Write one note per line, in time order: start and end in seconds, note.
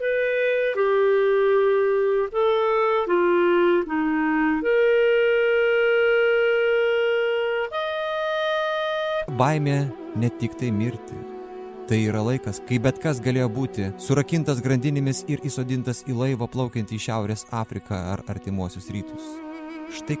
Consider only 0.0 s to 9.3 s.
0.00 0.75 B4
0.75 2.29 G4
2.31 3.07 A4
3.07 3.84 F4
3.86 4.62 D#4
4.62 7.69 A#4
7.70 9.24 D#5